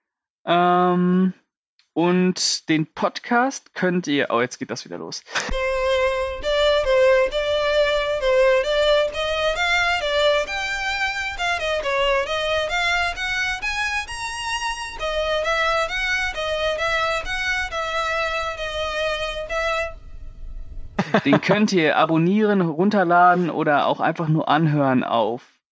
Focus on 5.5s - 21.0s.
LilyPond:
\new Staff \with { instrumentName = "violin" } { \time 4/4 \tempo 4 = 133 c''2 d''4 c''4 | d''2 c''4 d''4 | dis''4 f''4 d''4 g''4~ | g''4 f''8 dis''8 cis''4 dis''4 |
f''4 fis''4 gis''4 ais''4~ | ais''4 dis''4 e''4 fis''4 | dis''4 e''4 fis''4 e''4~ | e''4 dis''2 e''4 | }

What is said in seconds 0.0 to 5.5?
Ähm, und den Podcast könnt ihr, oh, jetzt geht das wieder los.